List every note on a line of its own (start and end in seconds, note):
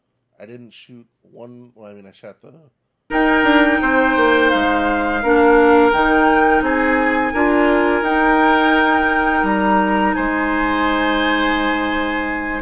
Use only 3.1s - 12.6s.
3.10 5.22 D#4
3.10 3.43 D#4
3.10 3.80 A#4
3.10 4.50 G5
3.43 3.79 D4
3.81 4.16 C4
3.81 5.22 C5
4.16 4.51 A#3
4.50 5.24 G#3
4.50 5.91 F5
5.22 5.92 A#3
5.22 5.92 D4
5.22 6.64 A#4
5.91 6.61 D#3
5.91 7.33 D#4
5.91 6.62 G5
6.61 7.32 C4
6.61 7.33 G#4
6.61 8.04 G#5
7.33 8.01 D4
7.33 8.04 F4
7.33 10.15 A#4
8.01 9.42 D#4
8.01 12.62 D#4
8.01 9.45 G5
9.43 10.13 G3
9.43 10.14 A#5
10.14 12.62 G#3
10.14 12.62 C5
10.14 12.61 G#5